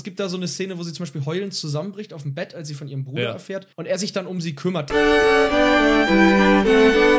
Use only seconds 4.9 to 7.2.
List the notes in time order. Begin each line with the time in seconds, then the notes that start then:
4.90 D4 A4 D5 F#5
5.24 C#4
5.49 B3 D4 G5
5.77 A3
6.06 G3 E4 B4
6.37 D4
6.63 A3 C4 A4 F#5
6.93 B3 D4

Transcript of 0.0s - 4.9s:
Es gibt da so eine Szene, wo sie zum Beispiel heulend zusammenbricht auf dem Bett, als sie von ihrem Bruder Ja. erfährt und er sich dann um sie kümmert.